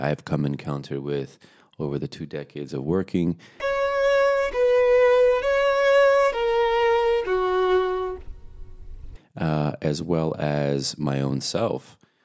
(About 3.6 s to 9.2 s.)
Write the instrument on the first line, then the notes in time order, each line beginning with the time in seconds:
violin
3.60 C#5
4.53 B4
5.41 C#5
6.32 A#4
7.25 F#4